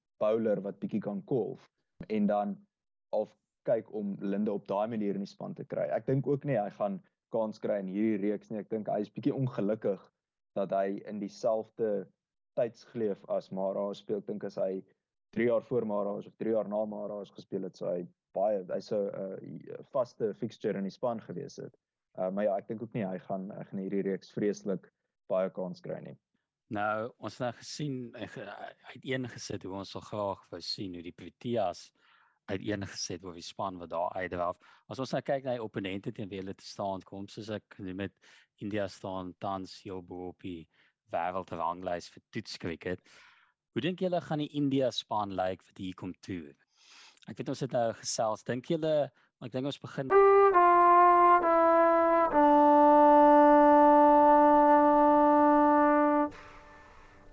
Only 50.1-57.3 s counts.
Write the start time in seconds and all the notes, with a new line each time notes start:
50.10 G4
50.53 F4
51.41 E4
52.31 D4